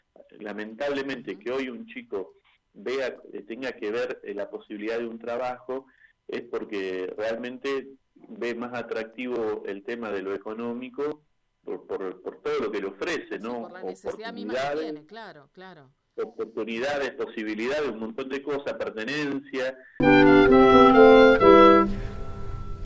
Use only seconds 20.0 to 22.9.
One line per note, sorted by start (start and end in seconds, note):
20.00 20.45 B3
20.00 20.47 D4
20.00 20.94 G4
20.00 20.25 G5
20.25 20.48 F5
20.47 20.70 C4
20.47 21.38 C4
20.47 20.93 E5
20.71 20.93 B3
20.93 21.38 A3
20.93 21.39 C5
20.93 21.38 F5
21.39 21.85 G3
21.39 21.85 E4
21.39 21.84 B4
21.39 21.84 E5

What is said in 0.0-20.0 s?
lamentablemente que hoy un chico vea, eh, tenga que ver la posibilidad de un trabajo, es porque realmente ve más atractivo el tema de lo económico por, por, todo lo que le ofrece, ¿no? por la necesidad misma que tiene, claro, claro. Oportunidades, posibilidades, un montón de cosas, pertenencia,